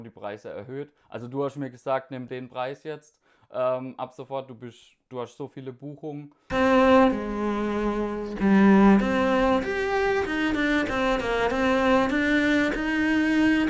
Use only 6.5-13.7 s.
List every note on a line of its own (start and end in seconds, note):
6.51 7.11 C4
7.11 8.36 G#3
8.39 9.00 G3
9.00 9.62 C4
9.62 10.25 G4
10.25 10.55 D#4
10.55 10.86 D4
10.89 11.20 C4
11.20 11.50 A#3
11.50 12.09 C4
12.09 12.72 D4
12.74 13.68 D#4